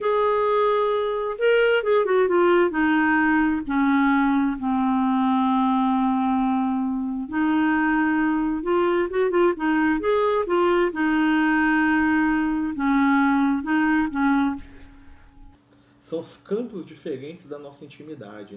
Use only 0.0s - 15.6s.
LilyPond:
\new Staff \with { instrumentName = "clarinet" } { \time 4/4 \tempo 4 = 132 gis'2. ais'4 | gis'8 fis'8 f'4 dis'2 | cis'2 c'2~ | c'1 |
dis'2. f'4 | fis'8 f'8 dis'4 gis'4 f'4 | dis'1 | cis'2 dis'4 cis'4 | }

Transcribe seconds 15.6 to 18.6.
São os campos diferentes da nossa intimidade.